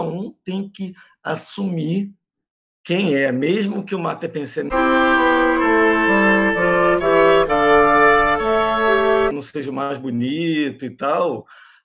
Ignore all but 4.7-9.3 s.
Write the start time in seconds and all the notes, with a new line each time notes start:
4.70 C4 E4 G4 C5
5.16 B3
5.59 A3 A4
6.07 G3
6.53 F3 F4 D5
6.99 E3 G4 C#5 E5
7.46 D3 A4 D5 F5
8.38 A3 C#5 E5
8.87 G4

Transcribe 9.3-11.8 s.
não seja mais bonito e tal,